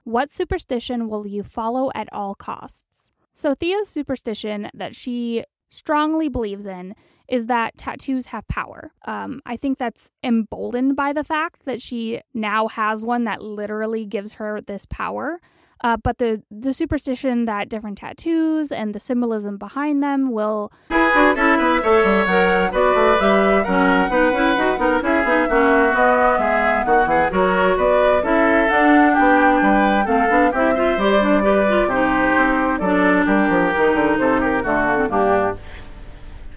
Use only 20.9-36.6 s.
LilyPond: <<
  \new Staff \with { instrumentName = "flute" } { \time 4/4 \tempo 4 = 131 b'4 e''2 fis''4 | d''4 e''4 fis''2~ | fis''4 e''2 dis''4 | e''4 fis''4 cis''4 d''4 |
e''4 fis''4 g''2 | f''4 e''4 d''2 | c''2 d''4 ais'4~ | ais'4 c''8 ais'8 a'4 g'4 | }
  \new Staff \with { instrumentName = "oboe" } { \time 4/4 gis'4 a'8 b'8 cis''2 | b'2 ais'4 b'4~ | b'8 ais'8 gis'4 fis'2 | gis'4 fis'8 gis'8 ais'4 b'4 |
a'2 g'4 b'4 | a'4 g'8 c''4. b'4 | g'2 a'4 g'4~ | g'4 a'8 g'8 fis'4 d'4 | }
  \new Staff \with { instrumentName = "clarinet" } { \time 4/4 e'8 fis'8 e'4 a'4 ais'4 | fis'4 g'4 cis'4 dis'8 e'8 | fis'8 dis'8 e'8 dis'8 cis'4 b4~ | b2 fis'2 |
e'4 d'2. | c'8 d'8 e'8 f'8 g'8 d'8 g'8 f'8 | dis'2 d'2 | dis'2 a8 ais16 c'16 ais4 | }
  \new Staff \with { instrumentName = "bassoon" } { \time 4/4 e'8 d'8 cis'8 b8 a8 g8 fis4 | b8 a8 g4 fis4 b8 cis'8 | dis'8 b8 cis'8 b8 ais4 b4 | gis4 dis8 e8 fis4 b4 |
cis'4 d'4 b4 g4 | a8 b8 c'4 g2 | c4 c'4 fis4 g8 f8 | dis8 d8 c4 d4 g,4 | }
>>